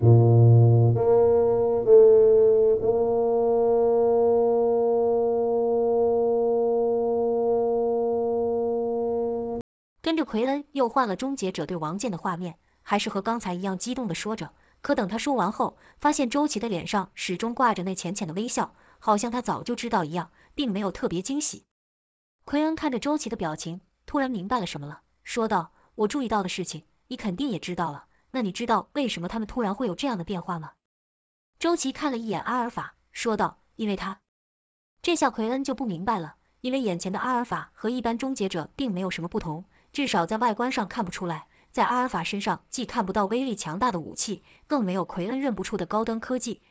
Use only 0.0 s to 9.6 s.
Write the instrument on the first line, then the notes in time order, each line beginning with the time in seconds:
tuba
0.01 A#2
0.94 A#3
1.85 A3
2.81 A#3